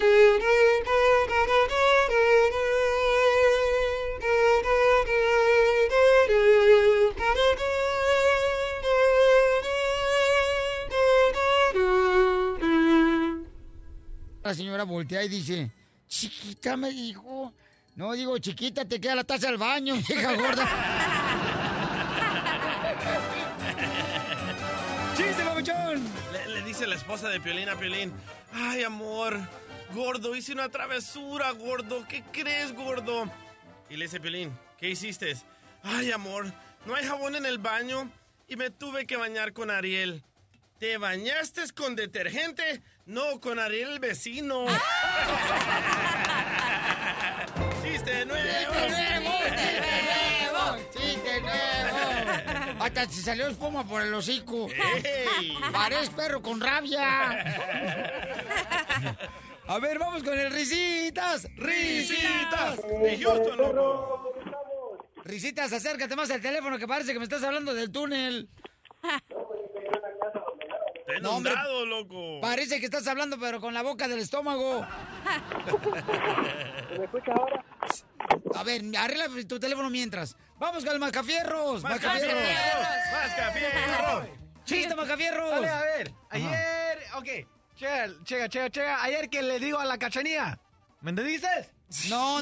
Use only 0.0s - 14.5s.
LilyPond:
\new Staff \with { instrumentName = "violin" } { \time 4/4 \tempo 4 = 143 gis'4 ais'4 b'4 ais'8 b'8 | cis''4 ais'4 b'2~ | b'2 ais'4 b'4 | ais'2 c''4 gis'4~ |
gis'4 ais'8 c''8 cis''2~ | cis''4 c''2 cis''4~ | cis''2 c''4 cis''4 | fis'2 e'2 | }